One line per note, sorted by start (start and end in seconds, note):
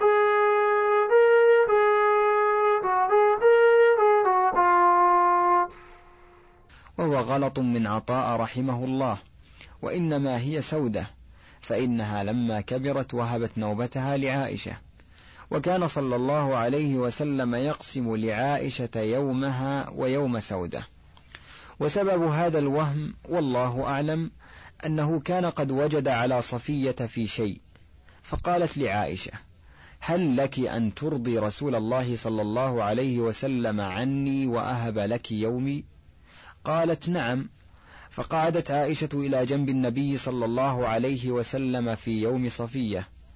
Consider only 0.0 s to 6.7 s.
0.00 1.09 G#4
1.09 1.66 A#4
1.67 2.82 G#4
2.82 3.09 F#4
3.09 3.37 G#4
3.41 3.97 A#4
3.97 4.24 G#4
4.24 4.53 F#4
4.55 5.69 F4